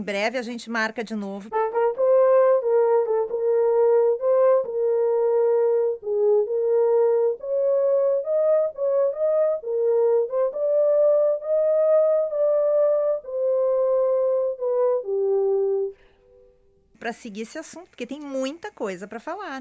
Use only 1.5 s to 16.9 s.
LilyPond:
\new Staff \with { instrumentName = "horn" } { \time 4/4 \tempo 4 = 133 a'8 ais'8 c''4. ais'4 a'8 | ais'2 c''4 ais'4~ | ais'2 gis'4 ais'4~ | ais'4 cis''2 dis''4 |
cis''4 dis''4 ais'4. c''8 | d''2 dis''2 | d''2 c''2~ | c''4 b'4 g'2 | }